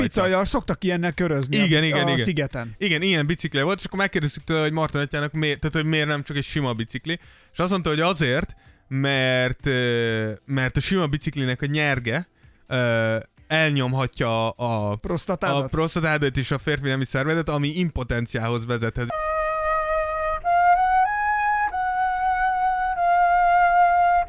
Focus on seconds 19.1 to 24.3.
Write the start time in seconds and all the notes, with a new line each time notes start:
19.10 D#5
20.43 F5
20.75 F#5
21.04 G#5
21.70 F#5
22.95 F5